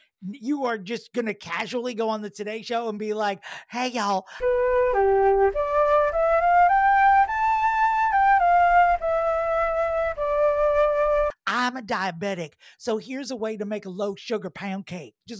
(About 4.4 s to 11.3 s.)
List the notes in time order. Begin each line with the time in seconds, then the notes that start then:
4.40 B4
4.93 G4
5.54 D5
6.12 E5
6.40 F5
6.68 G5
7.27 A5
8.12 G5
8.39 F5
9.00 E5
10.16 D5